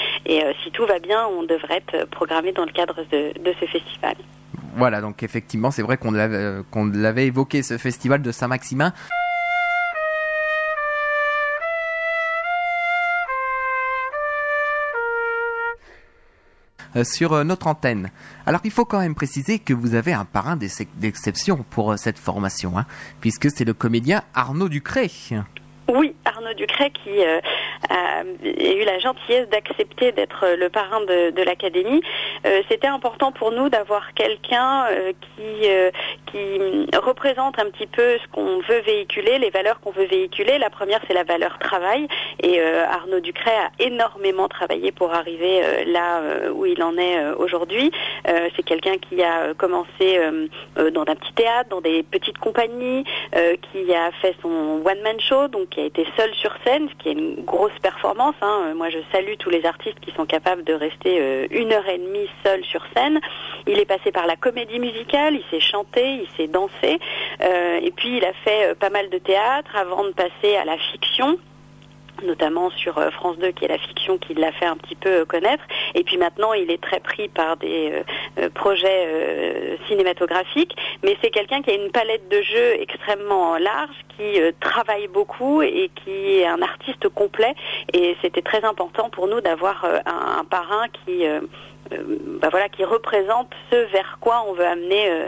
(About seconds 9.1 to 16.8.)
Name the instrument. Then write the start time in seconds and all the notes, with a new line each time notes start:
trumpet
9.10 F5
9.93 D#5
10.75 D5
11.60 E5
12.43 F5
13.27 C5
14.12 D5
14.93 A#4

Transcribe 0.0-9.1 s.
Et euh, si tout va bien, on devrait être programmé dans le cadre de, de ce festival. Voilà, donc effectivement, c'est vrai qu'on l'avait, euh, qu'on l'avait évoqué, ce festival de Saint-Maximin,